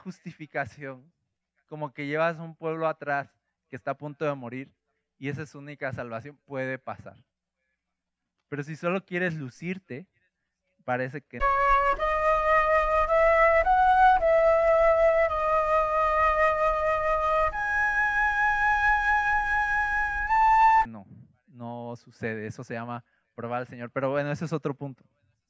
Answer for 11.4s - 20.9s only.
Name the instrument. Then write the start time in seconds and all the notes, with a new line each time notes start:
flute
11.40 C#5
11.98 D#5
13.07 E5
13.63 F#5
14.19 E5
15.28 D#5
17.51 G#5
20.27 A5